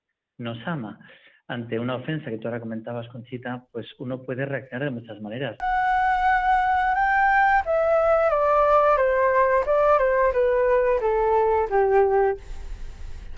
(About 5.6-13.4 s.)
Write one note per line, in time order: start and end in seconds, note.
5.60 6.94 F#5
6.94 7.62 G5
7.65 8.29 E5
8.29 8.96 D5
8.96 9.64 C5
9.65 9.98 D5
9.98 10.32 C5
10.32 11.00 B4
11.00 11.68 A4
11.69 12.37 G4